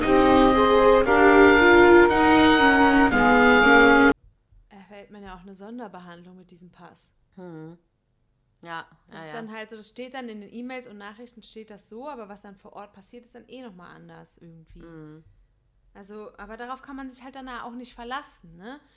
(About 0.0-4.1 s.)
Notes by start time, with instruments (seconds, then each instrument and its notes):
0.00 double bass C4, viola D#4, saxophone G4, oboe D#5
0.53 viola G#4, saxophone C5
1.05 double bass D4, viola G4, saxophone A#4, oboe F5
1.60 viola F4
2.08 double bass D#4, viola D#4, oboe F#5
2.59 viola C#4
3.11 double bass G#3, viola B3, saxophone G#4, oboe F5
3.61 double bass A#3, viola C#4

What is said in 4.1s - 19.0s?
erhält man ja auch eine Sonderbehandlung mit diesem Pass. Hm. Ja, Das ja, ist ja. dann halt so, das steht dann in den E-Mails und Nachrichten steht das so, aber was dann vor Ort passiert, ist dann eh nochmal anders irgendwie. Mhm. Also, aber darauf kann man sich halt danach auch nicht verlassen, ne?